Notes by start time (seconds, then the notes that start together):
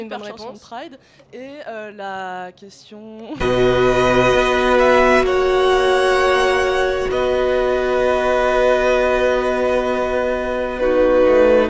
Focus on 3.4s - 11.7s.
3.40 B2 F#4 B4 D#5
4.33 B3
4.78 E5
5.21 A#3 C#5 F#5
7.10 B3 B4 D#5
10.79 D#4 F#4 B4
11.26 A3